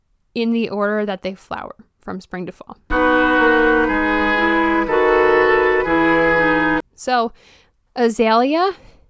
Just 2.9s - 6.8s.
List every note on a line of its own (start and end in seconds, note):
2.90 3.38 B3
2.90 4.37 D#4
2.90 3.87 F#4
2.90 6.80 B4
3.39 3.88 A#3
3.87 4.87 G#3
3.87 4.85 G#4
4.37 4.86 E4
4.87 5.84 D#3
4.87 5.86 F#4
4.87 5.84 A4
5.84 6.80 E3
5.84 6.35 E4
5.84 6.80 G#4
6.36 6.80 D#4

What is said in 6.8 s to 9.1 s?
So azalea